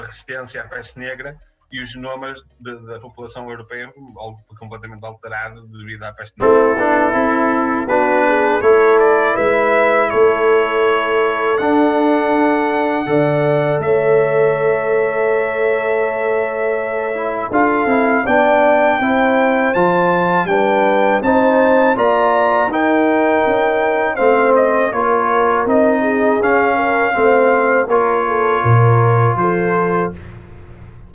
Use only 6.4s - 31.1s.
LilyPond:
<<
  \new Staff \with { instrumentName = "trumpet" } { \time 4/4 \tempo 4 = 81 a'2 b'4 cis''8 d''8 | e''4 cis''2 fis''4~ | fis''2 e''2~ | e''2. f''4 |
g''2 a''4 g''4 | a''4 ais''4 g''2 | f''8 dis''8 cis''4 dis''4 f''4~ | f''4 cis''2 c''4 | }
  \new Staff \with { instrumentName = "horn" } { \time 4/4 e'2 fis'8 gis'8 a'4 | b'4 a'2.~ | a'4 d''4 cis''2~ | cis''2. a'4 |
d''4 c''2 b'4 | c''4 d''4 ais'2 | c''4 ais'4. gis'4 ais'8 | c''4 ais'8 a'8 ais'4 a'4 | }
  \new Staff \with { instrumentName = "trombone" } { \time 4/4 c'8 d'8 e'4 d'4 e'4~ | e'2. d'4~ | d'4 a'2.~ | a'2~ a'8 e'8 f'8 e'8 |
d'4 e'4 f'4 d'4 | dis'4 f'4 dis'2 | c'4 f'4 dis'4 cis'4 | c'4 f'2. | }
  \new Staff \with { instrumentName = "tuba" } { \time 4/4 a8 b8 c'4 b4 a4 | gis4 a2 d'4~ | d'4 d4 a2~ | a2. d'8 c'8 |
b4 c'4 f4 g4 | c'4 ais4 dis'4 cis'4 | a4 ais4 c'4 cis'4 | a4 ais4 ais,4 f4 | }
>>